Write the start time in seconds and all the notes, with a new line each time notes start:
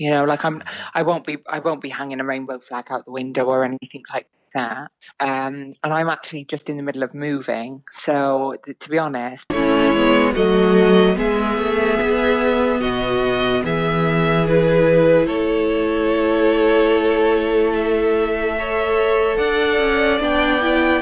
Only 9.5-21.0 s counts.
9.50 A3 C#4 E4 C#5
9.92 G#3 B3
10.32 F#3 A3 F#4 D#5
11.15 G#3 B3 G#4 E5
11.57 A3
12.01 B3
12.80 B2 F#4 D#5
13.63 E3 G#4 E5
14.47 E4 B4
15.26 A3 A4 C#5
17.74 E5
18.58 A4 C#5
19.36 D4 D5 F#5
19.79 C#4
20.20 B3 D4 G5
20.61 E4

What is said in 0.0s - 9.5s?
You know, like I'm I won't be I won't be hanging a rainbow flag out the window or anything like that. Um, and I'm actually just in the middle of moving, so th- to be honest,